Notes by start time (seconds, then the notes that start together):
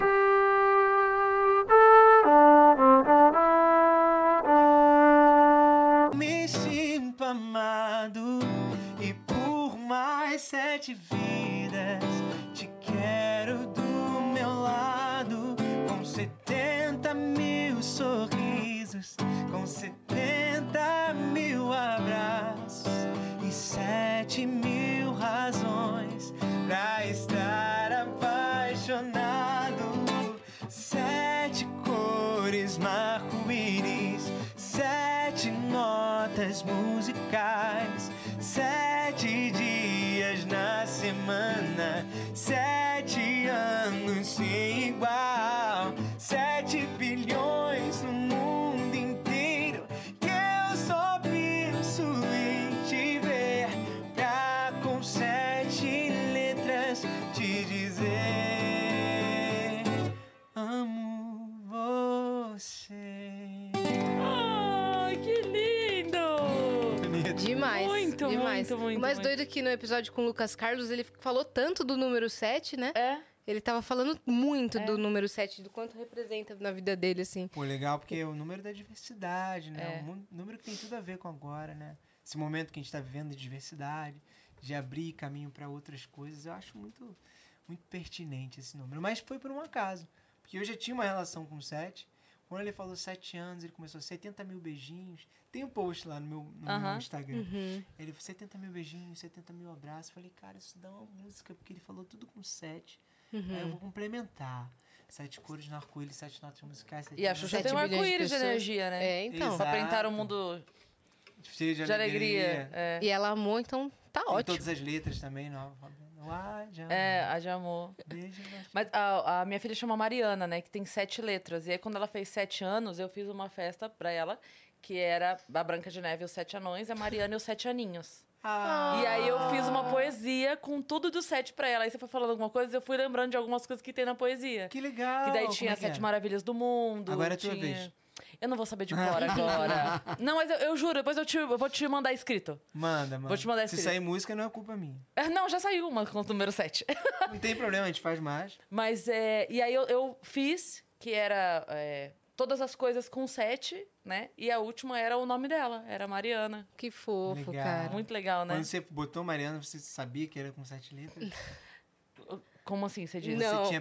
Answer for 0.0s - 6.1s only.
0.00 G4
1.69 A4
2.24 D4
2.76 C4
3.05 D4
3.32 E4
4.44 D4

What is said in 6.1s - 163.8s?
me sinto amado e por mais sete vidas te quero do meu lado com setenta mil sorrisos, com setenta mil abraços e sete mil razões pra estar apaixonado. Notas musicais, sete dias na semana, sete anos sem igual, sete bilhões no Muito, demais. muito, muito, O mais muito. doido é que no episódio com o Lucas Carlos, ele falou tanto do número 7, né? É. Ele tava falando muito do número 7, do quanto representa na vida dele, assim. Pô, legal, porque é o número da diversidade, né? É. Um número que tem tudo a ver com agora, né? Esse momento que a gente está vivendo de diversidade, de abrir caminho para outras coisas, eu acho muito, muito pertinente esse número. Mas foi por um acaso, porque eu já tinha uma relação com o 7. Quando ele falou 7 anos, ele começou 70 mil beijinhos. Tem um post lá no meu, no meu. Instagram. Uhum. Ele falou 70 mil beijinhos, 70 mil abraços. Falei, cara, isso dá uma música, porque ele falou tudo com 7. Uhum. Aí eu vou complementar. Sete cores no arco-íris, sete notas musicais. sete E a notas- Xuxa Sete tem um de arco-íris de, pessoas. energia, né? É, então. Exato. Pra pintar o mundo cheio de, de alegria. É. E ela amou, então tá Tem ótimo. todas as letras também, não. Ah. É, a de amor. Beijo, mas- Mas a, a minha filha chama Mariana, né? Que tem sete letras. E aí, quando ela fez sete anos, eu fiz uma festa pra ela, que era a Branca de Neve e os Sete Anões, a Mariana e os Sete Aninhos. Ah, E aí eu fiz uma poesia com tudo do sete pra ela. Aí você foi falando alguma coisa, eu fui lembrando de algumas coisas que tem na poesia. que legal. Que daí Como tinha é que Sete é? Maravilhas do Mundo. Agora é tua tinha... vez. Eu não vou saber de cor agora. não, mas eu, eu juro, depois eu, te, eu vou te mandar escrito. Manda, manda. Vou te mandar Se escrito. sair música, não é culpa minha. É, Não, já saiu uma com o número 7. Não tem problema, a gente faz mais. Mas, é, e aí eu, eu fiz, que era é, todas as coisas com 7, né? E a última era o nome dela, era Mariana. Que fofo, Legal. cara. Muito legal, né? Quando você botou Mariana, você sabia que era com sete letras? Como assim, você diz? Não. Você tinha